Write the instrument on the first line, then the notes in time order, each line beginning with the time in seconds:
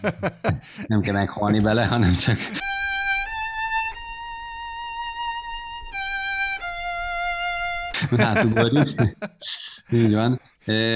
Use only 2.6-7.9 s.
violin
2.60 G5
3.25 A5
3.94 A#5
5.92 G5
6.60 F5